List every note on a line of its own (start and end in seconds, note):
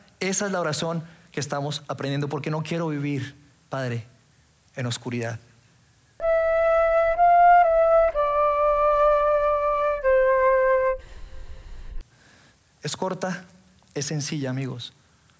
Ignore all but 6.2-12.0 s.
6.20 7.15 E5
7.16 7.63 F5
7.63 8.10 E5
8.13 10.03 D5
10.03 10.98 C5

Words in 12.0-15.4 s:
Es corta, es sencilla, amigos,